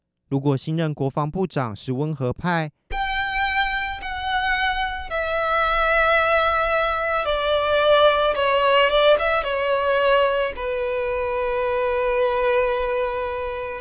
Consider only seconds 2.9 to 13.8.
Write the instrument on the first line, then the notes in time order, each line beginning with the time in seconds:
violin
2.91 G5
4.02 F#5
5.10 E5
7.25 D5
8.35 C#5
8.90 D5
9.18 E5
9.43 C#5
10.56 B4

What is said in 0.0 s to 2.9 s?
如果新任国防部长是温和派，